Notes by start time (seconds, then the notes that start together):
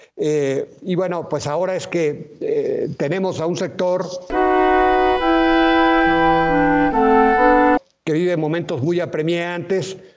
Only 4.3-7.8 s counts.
4.30 D#4 F#4 B4 F#5
5.19 E4 G5
6.06 E3
6.48 D4
6.91 A3 C4 A4 F#5
7.35 B3 D4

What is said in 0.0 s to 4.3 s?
Eh, y bueno, pues ahora es que eh, tenemos a un sector